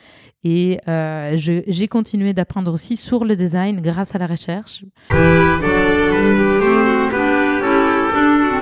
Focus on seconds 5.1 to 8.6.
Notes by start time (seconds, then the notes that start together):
5.10 E3 E4 G4 B4
5.59 F#3 D4 A4 D5
6.11 G3 B4
6.37 G4
6.59 A3 C4 C5
6.86 F#4
7.10 B3 D4 G4 B4
7.59 C#4 E4 A4
8.11 D4
8.41 F#4
8.49 C4